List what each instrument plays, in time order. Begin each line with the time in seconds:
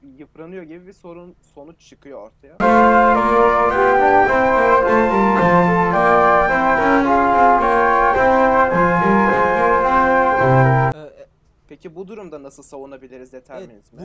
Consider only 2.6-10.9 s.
2.60 double bass A3, trombone F4, flute C5 F5
3.14 double bass A#3, flute A#4 D5
3.69 double bass B3, flute G4 G5
3.99 trombone D4
4.26 double bass C4, trombone E4, flute C5
4.55 double bass A#3
4.80 trombone F4, flute A5
4.87 double bass A3
5.09 double bass G3, flute A#4
5.37 double bass F3, flute C5
5.67 flute A4
5.91 double bass A#3, flute D5 G5
6.47 double bass C4, trombone E4, flute C5
6.76 double bass C#4, flute A#4
7.03 trombone F4, flute G#4 F5
7.33 double bass C4
7.58 double bass A#3, flute C#5 G5
8.14 double bass C4, trombone E4, flute C5
8.69 double bass F3, trombone F4, flute G#5
9.00 double bass G3, flute A#4
9.26 double bass G#3, flute C5
9.55 double bass A#3
9.82 double bass C4, flute G5
10.38 double bass C3, trombone E4
10.63 flute A#4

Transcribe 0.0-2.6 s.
yıpranıyor gibi bir sorun sonuç çıkıyor ortaya.